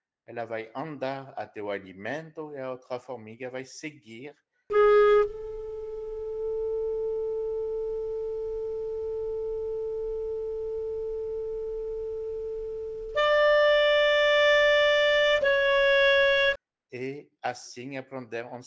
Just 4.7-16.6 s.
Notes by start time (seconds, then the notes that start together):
4.70 G#4
5.24 A4
13.15 D5
15.41 C#5